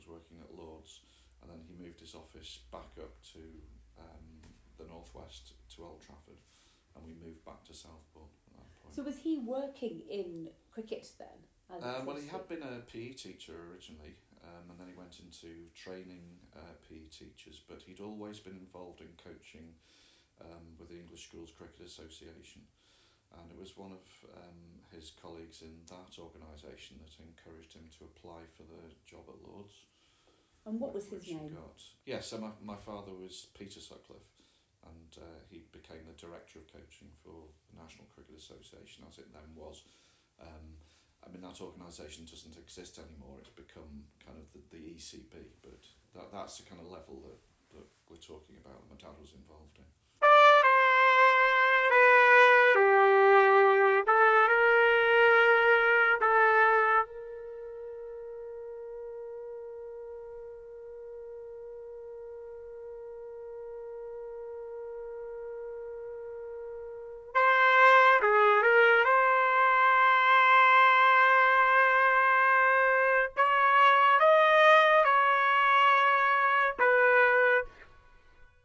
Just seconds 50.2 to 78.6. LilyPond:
\new Staff \with { instrumentName = "trumpet" } { \time 4/4 \tempo 4 = 70 d''8 c''4. b'4 g'4~ | g'8 a'8 ais'2 a'4 | ais'1~ | ais'1~ |
ais'1 | c''4 gis'8 ais'8 c''2~ | c''2. cis''4 | dis''4 cis''2 b'4 | }